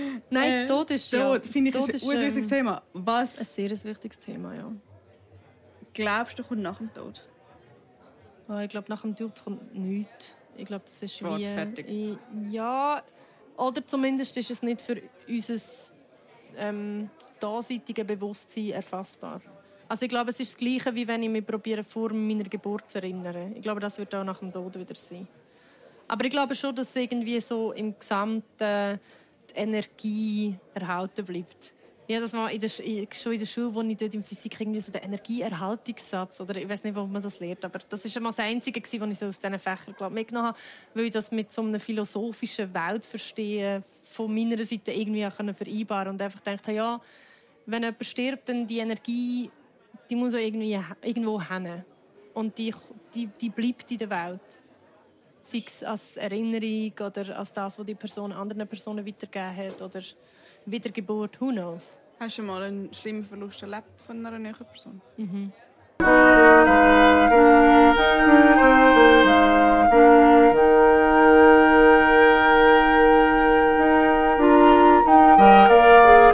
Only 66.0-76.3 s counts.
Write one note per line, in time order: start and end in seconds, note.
66.00 66.34 B3
66.00 67.32 D#4
66.00 66.65 F#4
66.00 66.65 D#5
66.34 66.66 A#3
66.65 67.29 G#3
66.65 67.29 B4
66.65 67.94 F5
67.29 67.94 A#3
67.29 67.95 D4
67.29 68.56 A#4
67.95 69.89 D#4
67.95 68.25 D#4
67.95 69.24 G5
68.25 68.58 D4
68.56 68.92 C4
68.56 69.85 C5
68.94 69.24 A#3
69.24 69.88 G#3
69.24 70.55 F5
69.90 70.51 A#3
69.90 70.53 D4
69.90 75.37 A#4
70.51 73.74 D#3
70.51 74.39 D#4
70.51 74.43 G5
73.77 74.37 D#4
74.37 75.02 D4
74.37 75.04 F4
74.43 75.07 A#5
75.05 75.37 D#4
75.05 75.68 G5
75.37 75.68 G3
75.37 76.02 A#4
75.37 75.69 D#5
75.68 76.32 A#3
75.68 76.33 D5
75.68 76.33 F5
76.03 76.33 G#4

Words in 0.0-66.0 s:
Nein, Äh, Tod ist ja... Tod, finde ich, Tod ist ein ein wichtiges ähm, Thema. Ein Was sehr wichtiges Thema, ja. glaubst du, kommt nach dem Tod? Ah, Ich glaube, nach dem Tod kommt nichts. Ich glaube, das ist Schwarz, wie... fertig. Ich, ja, oder zumindest ist es nicht für unser ähm, daseitige Bewusstsein erfassbar. Also ich glaube, es ist das Gleiche, wie wenn ich mich probiere, vor meiner Geburt zu erinnern. Ich glaube, das wird auch nach dem Tod wieder sein. Aber ich glaube schon, dass irgendwie so im Gesamten die Energie erhalten bleibt. Ja, das war in der, Sch- schon in der Schule, wo ich dort in Physik irgendwie so den Energieerhaltungssatz, oder ich weiß nicht, wo man das lernt, aber das ist immer das Einzige gewesen, was ich so aus diesen Fächern glaub, mitgenommen habe, weil ich das mit so einer philosophischen Weltverstehen von meiner Seite irgendwie auch vereinbaren und einfach gedacht ja, wenn jemand stirbt, dann die Energie, die muss auch irgendwie irgendwo hin. Und die, die, die bleibt in der Welt sei es als Erinnerung oder als das, was die Person anderen Personen weitergegeben hat oder Wiedergeburt, who knows. Hast du mal einen schlimmen Verlust erlebt von einer näheren Person?